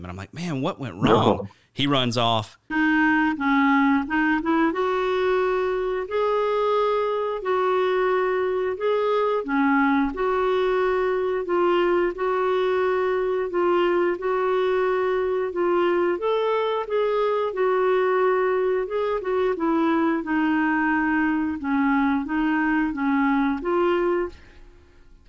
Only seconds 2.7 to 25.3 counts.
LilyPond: \new Staff \with { instrumentName = "clarinet" } { \time 4/4 \tempo 4 = 89 dis'4 cis'4 dis'8 e'8 fis'4~ | fis'4 gis'2 fis'4~ | fis'4 gis'4 cis'4 fis'4~ | fis'4 f'4 fis'2 |
f'4 fis'2 f'4 | a'4 gis'4 fis'2 | gis'8 fis'8 e'4 dis'2 | cis'4 dis'4 cis'4 f'4 | }